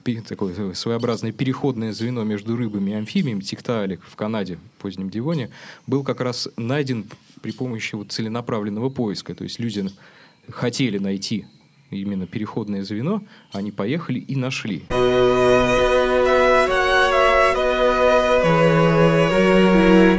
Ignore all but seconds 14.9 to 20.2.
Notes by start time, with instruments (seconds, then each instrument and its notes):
14.90 cello B2, viola F#4, violin B4 D#5
15.79 cello B3
16.25 violin E5
16.66 cello A#3, violin C#5 F#5
17.11 violin E5
17.54 cello B3, violin B4 D#5
18.42 cello E3, viola G#4, violin C#5
19.30 cello F#3, viola F#4, violin A#4
19.73 viola E4